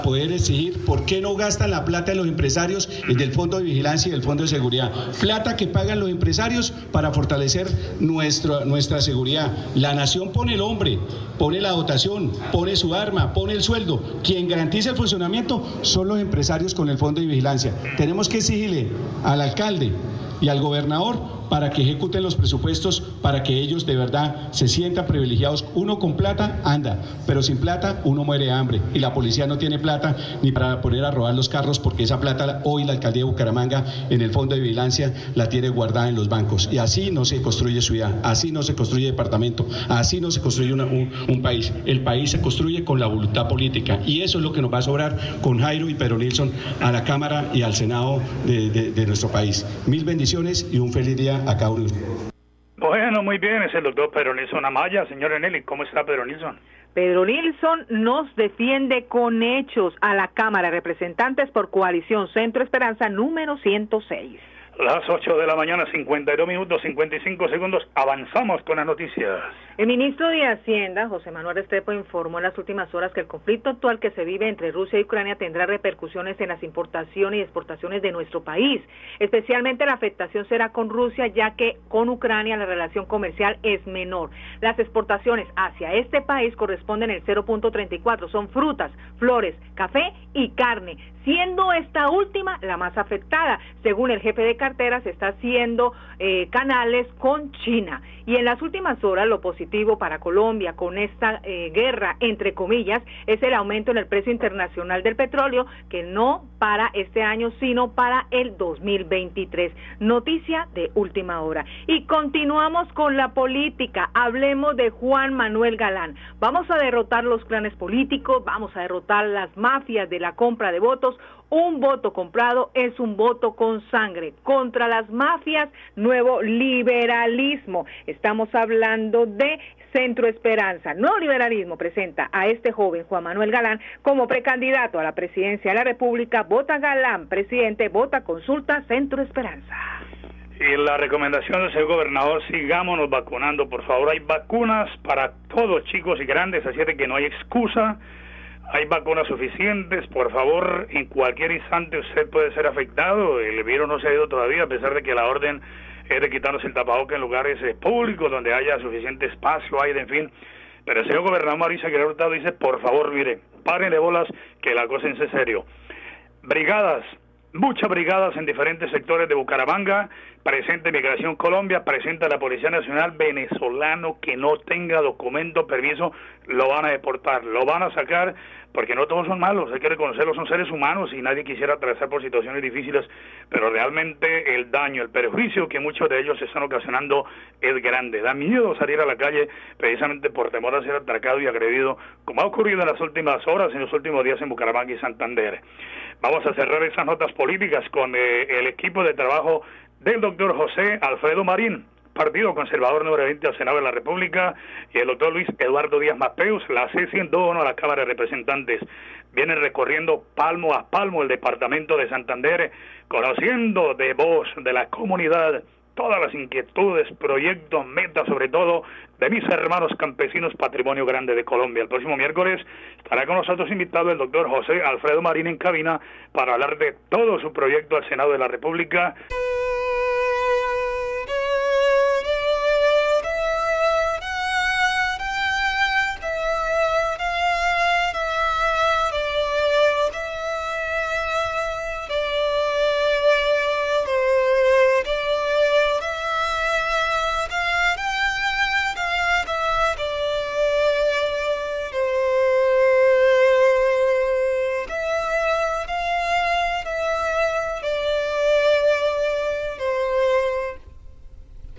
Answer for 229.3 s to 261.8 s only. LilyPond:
\new Staff \with { instrumentName = "violin" } { \time 4/4 \tempo 4 = 61 b'2 cis''4 d''4 | e''4 fis''4 g''4 e''4 | f''4 e''4 d''4 e''4~ | e''4 d''2 c''4 |
d''4 e''4. f''8 g''4 | f''8 e''8 d''2 c''4~ | c''2 e''4 f''4 | e''4 d''2 c''4 | }